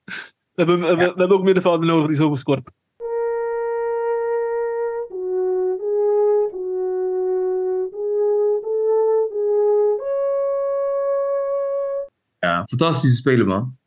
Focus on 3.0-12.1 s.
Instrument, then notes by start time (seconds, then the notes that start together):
horn
3.00 A#4
5.10 F#4
5.78 G#4
6.52 F#4
7.92 G#4
8.63 A4
9.30 G#4
9.99 C#5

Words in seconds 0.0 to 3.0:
hebben, we, we hebben ook middenvelder nodig die zo scoort.